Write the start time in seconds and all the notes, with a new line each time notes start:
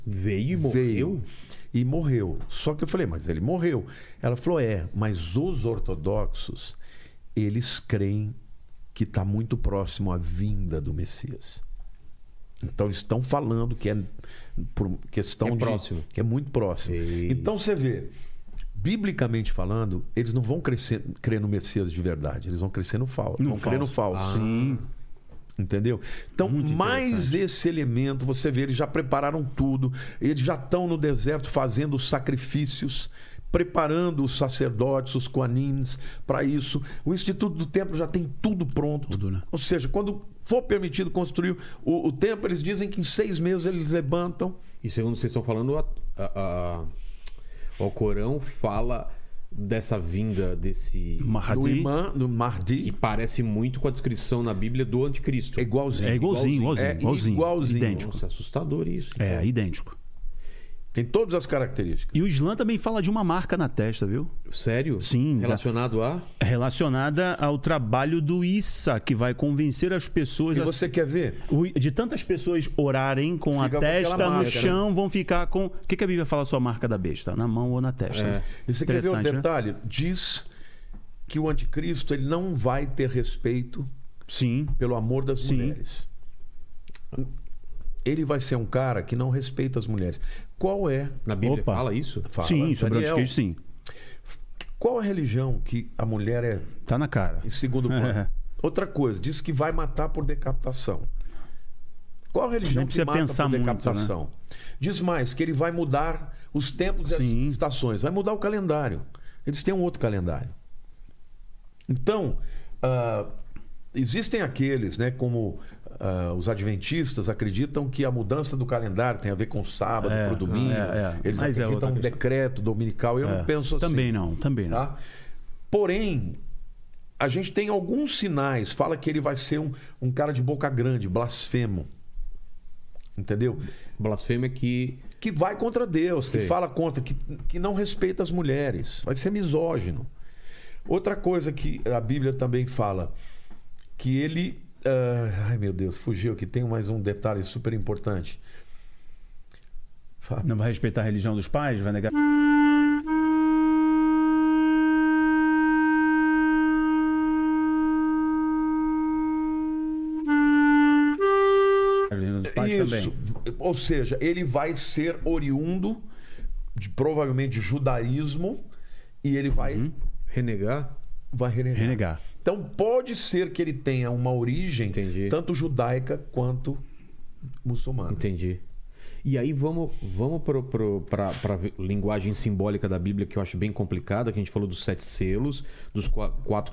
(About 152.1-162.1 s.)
152.10 D4
153.03 D#4
160.25 D4
161.17 G4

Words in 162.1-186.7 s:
a religião dos pais Isso. também? Ou seja, ele vai ser oriundo de provavelmente de judaísmo e ele vai, Uhum. Renegar? vai renegar. Renegar. Então pode ser que ele tenha uma origem Entendi. tanto judaica quanto muçulmana. Entendi. E aí vamos, vamos para a linguagem simbólica da Bíblia, que eu acho bem complicada, que a gente falou dos sete selos, dos qua- quatro